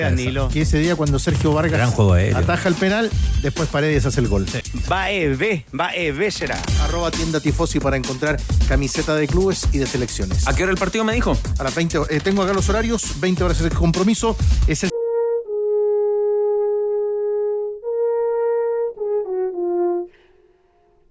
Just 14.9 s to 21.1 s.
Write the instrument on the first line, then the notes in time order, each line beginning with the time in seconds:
horn
14.90 A#4
15.45 G#4
17.82 A#4
18.97 G#4
19.25 F#4
19.53 F4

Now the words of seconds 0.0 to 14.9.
Danilo. que ese día cuando Sergio Vargas Gran juego aéreo. ataja el penal, después Paredes hace el gol. Va EB, va EB será. Arroba tienda Tifosi para encontrar camiseta de clubes y de selecciones. ¿A qué hora el partido me dijo? A las 20 eh, tengo acá los horarios, 20 horas es el compromiso, es el